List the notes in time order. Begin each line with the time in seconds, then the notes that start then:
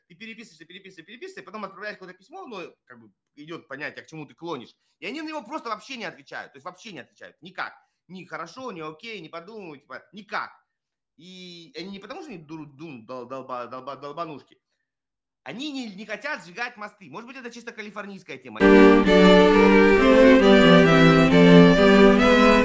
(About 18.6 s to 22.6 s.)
18.60 G3 A#3 D4 G4
19.04 F#3 D4 A4 D5
19.51 G3 A#4
19.71 G4
19.97 A3 C4 C5
20.21 F#4
20.38 G3 B3 G4 D5
20.63 F3
20.82 E3 C4 E5
21.30 F3 A4 D5
21.76 G3 B3 G4
22.18 G#3 B4 E5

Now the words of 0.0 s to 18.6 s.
ты переписываешься, переписываешься, переписываешься, потом отправляешь какое-то письмо, ну, как бы идет понятие, к чему ты клонишь. И они на него просто вообще не отвечают. То есть вообще не отвечают. Никак. Ни хорошо, ни окей, не подумают, типа, никак. И они не потому, что они дуру, дол, долба, долба, долбанушки. Они не, не хотят сжигать мосты. Может быть, это чисто калифорнийская тема.